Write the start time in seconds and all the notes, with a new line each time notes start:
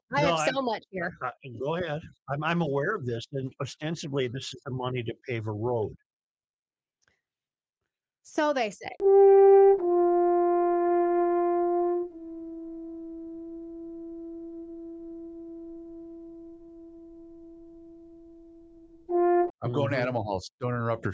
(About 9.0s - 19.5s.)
9.00 G4
9.78 F4
12.10 E4
19.09 F4